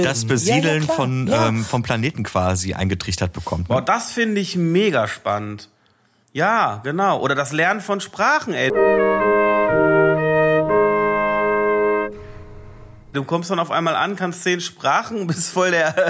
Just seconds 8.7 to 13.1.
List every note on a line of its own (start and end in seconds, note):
8.70 9.19 G3
8.70 12.12 D#4
8.70 9.18 A#4
8.70 8.98 D#5
8.98 9.19 C#5
9.19 9.68 G#3
9.19 9.69 G#4
9.19 9.67 C5
9.67 10.66 D#3
9.67 10.18 G4
9.67 10.16 A#4
10.16 10.65 A#4
10.16 10.65 D#5
10.65 12.12 G#3
10.65 12.11 G#4
10.65 12.14 C5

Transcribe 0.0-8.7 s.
das Besiedeln Ja, ja, klar. von, Ja. ähm, vom Planeten quasi eingetrichtert bekommt. Boah, Ne? das finde ich mega spannend. Ja, genau. Oder das Lernen von Sprachen, ey.